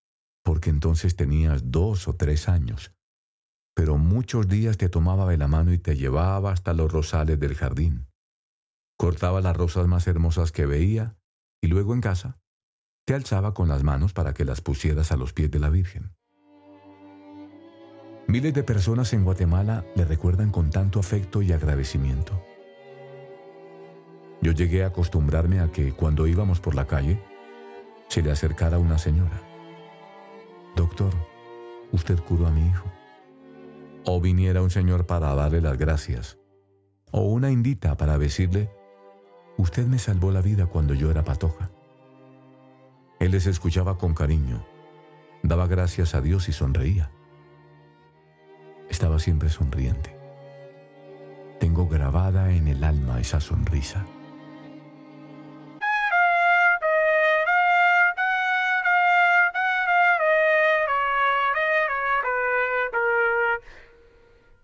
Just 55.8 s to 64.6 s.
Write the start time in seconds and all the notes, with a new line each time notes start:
55.80 G#5
56.10 F5
56.81 D#5
57.45 F5
58.16 F#5
58.83 F5
59.53 F#5
59.86 F5
60.19 D#5
60.86 C#5
61.54 D#5
61.88 C#5
62.23 B4
62.92 A#4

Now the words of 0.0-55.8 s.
porque entonces tenías dos o tres años, pero muchos días te tomaba de la mano y te llevaba hasta los rosales del jardín. Cortaba las rosas más hermosas que veía y luego en casa te alzaba con las manos para que las pusieras a los pies de la Virgen. Miles de personas en Guatemala le recuerdan con tanto afecto y agradecimiento. Yo llegué a acostumbrarme a que cuando íbamos por la calle, se le acercara una señora. Doctor, usted curó a mi hijo. O viniera un señor para darle las gracias. O una indita para decirle, usted me salvó la vida cuando yo era patoja. Él les escuchaba con cariño, daba gracias a Dios y sonreía. Siempre sonriente. Tengo grabada en el alma esa sonrisa.